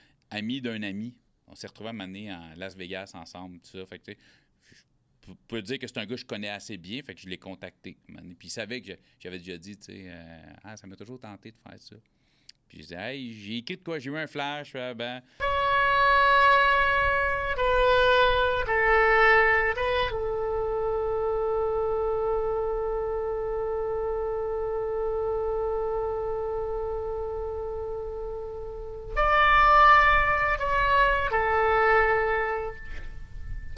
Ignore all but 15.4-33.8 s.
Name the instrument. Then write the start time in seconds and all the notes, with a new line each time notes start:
oboe
15.40 C#5
17.57 B4
18.67 A4
19.76 B4
20.11 A4
29.15 D5
30.58 C#5
31.31 A4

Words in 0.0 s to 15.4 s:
ami d'un ami. On s'est retrouvés à m'amener à Las Vegas ensemble, tout ça. Fait que, je peux dire que c'est un gars que je connais assez bien, fait que je l'ai contacté. Puis il savait que j'avais déjà dit, tu sais, euh, ah, ça m'a toujours tenté de faire ça. Puis je disais, hey, j'ai écrit de quoi, j'ai eu un flash. ah, ben.